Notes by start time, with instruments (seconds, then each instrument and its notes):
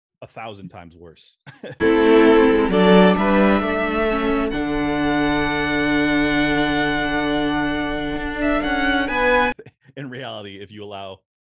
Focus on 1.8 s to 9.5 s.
1.80 cello A3, viola C4, violin E4 A4
2.50 cello G#3
2.69 cello F#3, viola D4, violin A4 D5
3.16 cello G3, violin B4 E5
3.61 cello A3, violin A4
4.09 viola C#4
4.49 cello D3, viola D4, violin F#5
8.15 cello D4
8.41 violin E5
8.62 cello C#4, violin F#5
9.07 cello B3, violin B4 G#5